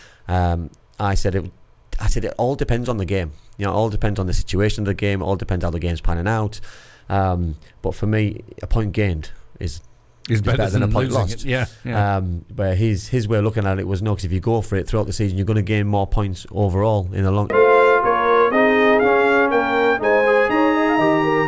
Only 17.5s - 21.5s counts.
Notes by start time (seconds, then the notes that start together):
17.50 A3 F4 C5 F5
18.02 A#3 A#4 C#5
18.51 C4 D#4 G#4 D#5
18.99 C#4 F5
19.50 A#3 A#4 G5
19.98 G#3 D#4 C5 G#5
20.26 G#4
20.49 D#4 C#5 A#5
20.74 D#5
20.87 F5
20.96 D#3 G4 D#5
21.22 A#4